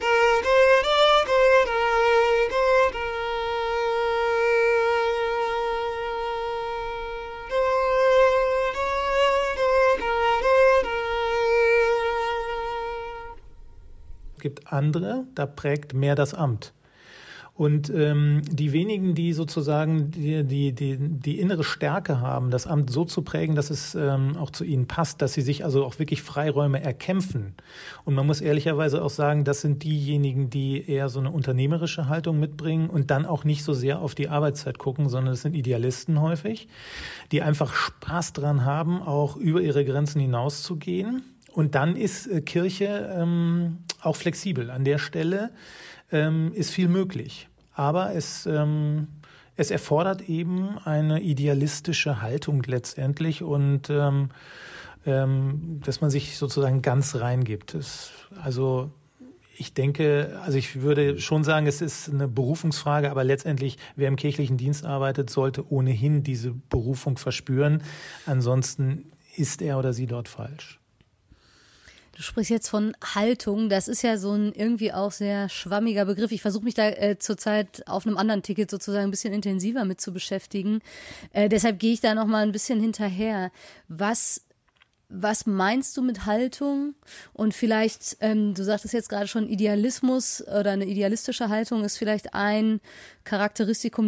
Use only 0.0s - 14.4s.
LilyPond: \new Staff \with { instrumentName = "violin" } { \time 4/4 \tempo 4 = 144 ais'4 c''4 d''4 c''4 | ais'2 c''4 ais'4~ | ais'1~ | ais'1~ |
ais'2 c''2~ | c''4 cis''2 c''4 | ais'4 c''4 ais'2~ | ais'1 | }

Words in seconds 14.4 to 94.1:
gibt andere, da prägt mehr das Amt. Und ähm, die wenigen, die sozusagen die, die, die, die innere Stärke haben, das Amt so zu prägen, dass es ähm, auch zu ihnen passt, dass sie sich also auch wirklich Freiräume erkämpfen. Und man muss ehrlicherweise auch sagen, das sind diejenigen, die eher so eine unternehmerische Haltung mitbringen und dann auch nicht so sehr auf die Arbeitszeit gucken, sondern es sind Idealisten häufig, die einfach Spaß dran haben, auch über ihre Grenzen hinauszugehen. Und dann ist äh, Kirche ähm, auch flexibel. An der Stelle ähm, ist viel möglich. Aber es, ähm, es erfordert eben eine idealistische Haltung letztendlich und ähm, ähm, dass man sich sozusagen ganz reingibt. Es, also ich denke, also ich würde schon sagen, es ist eine Berufungsfrage, aber letztendlich, wer im kirchlichen Dienst arbeitet, sollte ohnehin diese Berufung verspüren. Ansonsten ist er oder sie dort falsch. Du sprichst jetzt von Haltung. Das ist ja so ein irgendwie auch sehr schwammiger Begriff. Ich versuche mich da äh, zurzeit auf einem anderen Ticket sozusagen ein bisschen intensiver mit zu beschäftigen. Äh, deshalb gehe ich da noch mal ein bisschen hinterher. Was was meinst du mit Haltung? Und vielleicht, ähm, du sagtest jetzt gerade schon, Idealismus oder eine idealistische Haltung ist vielleicht ein Charakteristikum